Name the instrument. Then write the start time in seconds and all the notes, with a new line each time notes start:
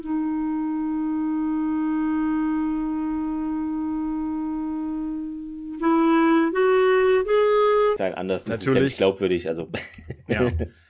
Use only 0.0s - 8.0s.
clarinet
0.00 D#4
5.80 E4
6.52 F#4
7.24 G#4